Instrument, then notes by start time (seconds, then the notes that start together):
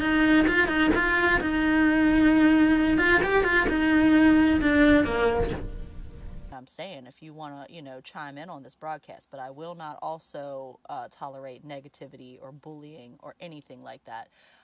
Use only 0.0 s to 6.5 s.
cello
0.00 D#4
0.47 F4
0.67 D#4
0.94 F4
1.40 D#4
2.98 F4
3.23 G4
3.44 F4
3.68 D#4
4.61 D4
5.04 A#3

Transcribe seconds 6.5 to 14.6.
I'm saying if you want to you know chime in on this broadcast but I will not also uh, tolerate negativity or bullying or anything like that.